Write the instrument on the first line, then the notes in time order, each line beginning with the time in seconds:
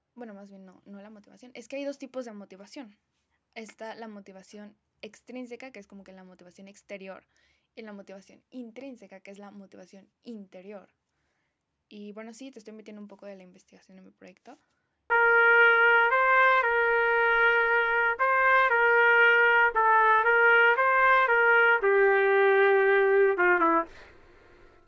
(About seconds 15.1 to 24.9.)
trumpet
15.10 A#4
16.11 C5
16.62 A#4
18.19 C5
18.69 A#4
19.74 A4
20.24 A#4
20.76 C5
21.28 A#4
21.82 G4
23.37 F4
23.60 E4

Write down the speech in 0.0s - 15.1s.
bueno, más bien no, no la motivación, es que hay dos tipos de motivación. Está la motivación extrínseca, que es como que la motivación exterior, y la motivación intrínseca, que es la motivación interior. Y bueno, sí, te estoy metiendo un poco de la investigación en mi proyecto.